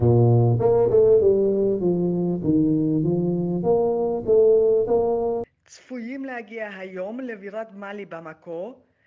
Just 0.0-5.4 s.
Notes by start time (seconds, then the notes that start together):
0.00 A#2
0.59 A#3
0.90 A3
1.20 G3
1.80 F3
2.43 D#3
3.03 F3
3.63 A#3
4.26 A3
4.87 A#3